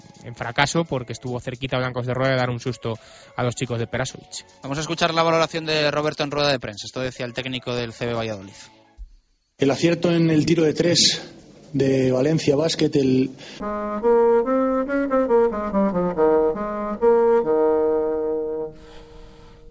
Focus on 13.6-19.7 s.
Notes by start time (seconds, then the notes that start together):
13.60 G#3
14.01 A#3
14.43 C4
14.86 C#4
15.09 C4
15.27 A#3
15.51 G#3
15.71 G3
15.92 F3
16.15 D#3
16.53 G#3
17.00 A#3
17.43 D#3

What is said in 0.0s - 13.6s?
fracaso porque estuvo cerquita Blancos de Rueda de dar un susto a los chicos de Perasovic. Vamos a escuchar la valoración de Roberto en rueda de prensa. Esto decía el técnico del CB Valladolid. El acierto en el tiro de tres de Valencia Basket, el,